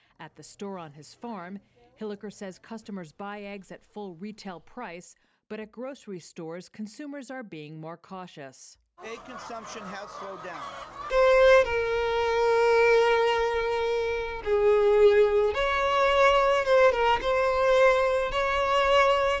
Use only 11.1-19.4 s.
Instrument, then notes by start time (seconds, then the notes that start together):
violin
11.10 C5
11.64 A#4
14.44 G#4
15.54 C#5
16.65 C5
16.92 A#4
17.21 C5
18.31 C#5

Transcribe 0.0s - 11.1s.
At the store on his farm, Hilliker says customers buy eggs at full retail price, but at grocery stores, consumers are being more cautious. Egg consumption has slowed down.